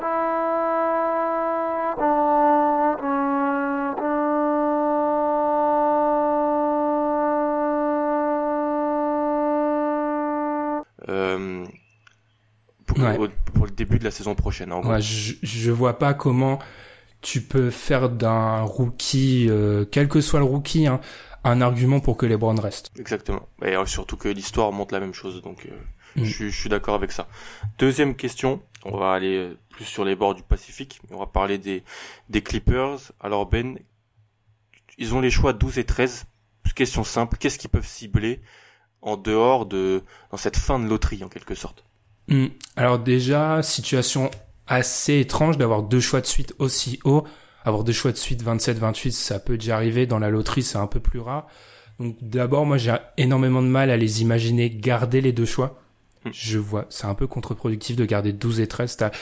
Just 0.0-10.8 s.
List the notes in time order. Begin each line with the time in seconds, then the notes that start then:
0.00 E4
1.99 D4
2.98 C#4
3.98 D4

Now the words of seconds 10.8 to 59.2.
euh, pour, pour, le début de la saison prochaine. En ouais, je, je vois pas comment tu peux faire d'un rookie, euh, quel que soit le rookie, hein, un argument pour que les Browns restent. Exactement. Et euh, surtout que l'histoire montre la même chose, donc euh, mm. je, je, suis d'accord avec ça. Deuxième question, on va aller euh, plus sur les bords du Pacifique. On va parler des, Clippers. Alors Ben, ils ont les choix 12 et 13. Question simple, qu'est-ce qu'ils peuvent cibler en dehors de dans cette fin de loterie en quelque sorte? Hmm. Alors déjà, situation assez étrange d'avoir deux choix de suite aussi haut. Avoir deux choix de suite 27-28, ça peut déjà arriver. Dans la loterie, c'est un peu plus rare. Donc d'abord, moi j'ai énormément de mal à les imaginer garder les deux choix. Je vois, c'est un peu contre-productif de garder 12 et 13.